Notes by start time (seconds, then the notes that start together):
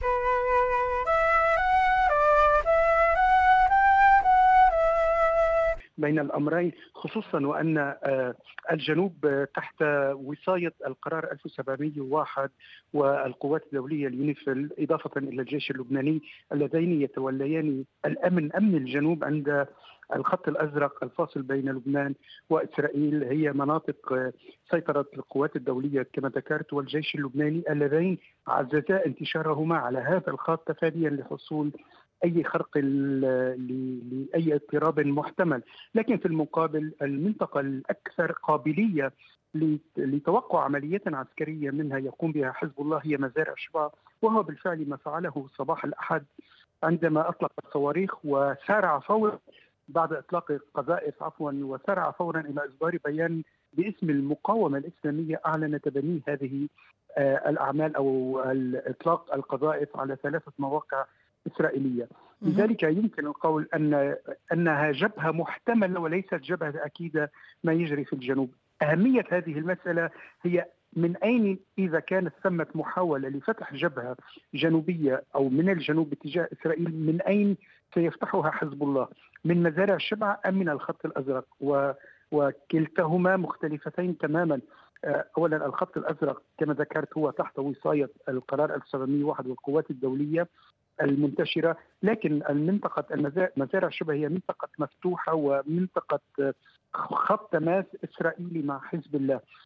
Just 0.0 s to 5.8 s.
0.01 B4
1.05 E5
1.56 F#5
2.09 D5
2.65 E5
3.15 F#5
3.69 G5
4.22 F#5
4.70 E5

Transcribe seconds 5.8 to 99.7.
بين الأمرين خصوصا وأن آه، الجنوب تحت وصاية القرار 1701 والقوات الدولية اليونيفيل إضافة إلى الجيش اللبناني اللذين يتوليان الأمن أمن الجنوب عند الخط الأزرق الفاصل بين لبنان وإسرائيل هي مناطق سيطرة القوات الدولية كما ذكرت والجيش اللبناني اللذين عززا انتشارهما على هذا الخط تفاديا لحصول أي خرق لأي اضطراب محتمل، لكن في المقابل المنطقة الأكثر قابلية لتوقع عملية عسكرية منها يقوم بها حزب الله هي مزارع شبع وهو بالفعل ما فعله صباح الأحد عندما أطلق الصواريخ وسارع فورا بعد إطلاق القذائف عفوا وسارع فورا إلى إصدار بيان باسم المقاومة الإسلامية اعلن تبنيه هذه آه، الأعمال أو اطلاق القذائف على ثلاثة مواقع إسرائيلية. لذلك يمكن القول أن أنها جبهة محتملة وليست جبهة أكيدة ما يجري في الجنوب. أهمية هذه المسألة هي من أين إذا كانت ثمه محاولة لفتح جبهة جنوبية أو من الجنوب باتجاه إسرائيل من أين سيفتحها حزب الله؟ من مزارع الشبع أم من الخط الأزرق؟ و وكلتهما مختلفتين تماما. آه، اولا الخط الأزرق كما ذكرت هو تحت وصاية القرار 1701 والقوات الدولية المنتشرة لكن المنطقة مزارع الشبع هي منطقة مفتوحة ومنطقة خط تماس إسرائيلي مع حزب الله.